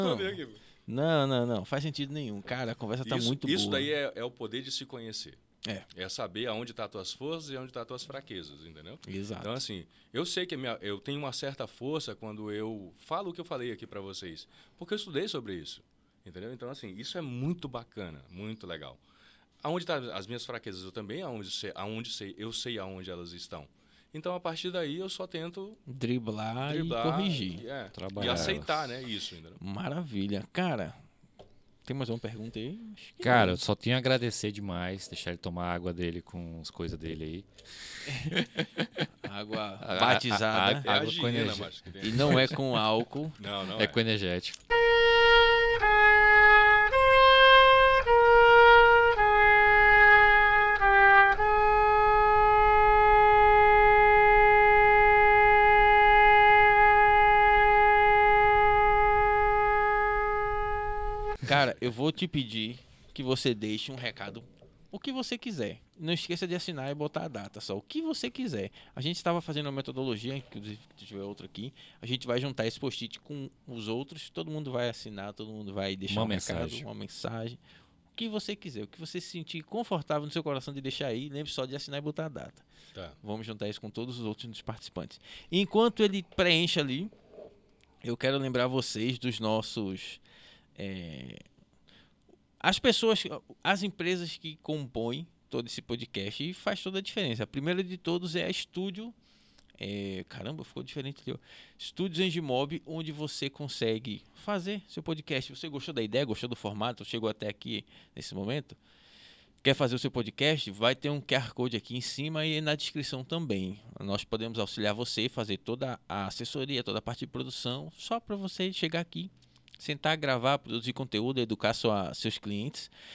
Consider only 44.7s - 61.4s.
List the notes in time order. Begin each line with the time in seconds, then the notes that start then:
44.70 A#4
45.80 G#4
46.91 C5
48.05 A#4
49.16 G#4
50.79 G4
51.37 G#4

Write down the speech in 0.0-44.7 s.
Vou me aqui. Não, não, não. Faz sentido nenhum. Cara, a conversa tá isso, muito boa. Isso daí é, é o poder de se conhecer. É. É saber aonde estão tá as tuas forças e onde estão tá as tuas fraquezas, entendeu? Exato. Então, assim, eu sei que minha, eu tenho uma certa força quando eu falo o que eu falei aqui para vocês, porque eu estudei sobre isso, entendeu? Então, assim, isso é muito bacana, muito legal. Aonde estão tá as minhas fraquezas? Eu também aonde sei, aonde sei, eu sei aonde elas estão. Então, a partir daí, eu só tento driblar, driblar e corrigir. E, é, e aceitar, né? Isso, entendeu? Maravilha. Cara, tem mais uma pergunta aí? Cara, eu só tenho a agradecer demais, deixar ele tomar a água dele com as coisas dele aí. água batizada. A, a, a, água com energia. E não é com álcool. Não, não é, é com energético.